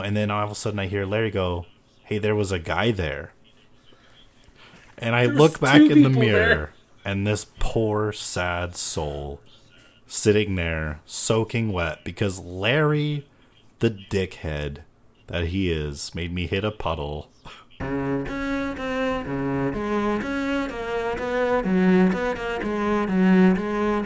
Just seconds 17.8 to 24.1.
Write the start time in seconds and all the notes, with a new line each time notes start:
17.80 C#3
18.28 C#4
18.77 C4
19.25 C#3
19.73 G#3
20.22 C#4
20.69 A#3
21.18 B3
21.64 F#3
22.12 B3
22.36 A#3
22.62 G#3
23.08 F#3
23.56 G#3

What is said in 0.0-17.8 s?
And then all of a sudden I hear Larry go, "Hey, there was a guy there." And I look back in the mirror, there. and this poor sad soul sitting there soaking wet because Larry, the dickhead that he is, made me hit a puddle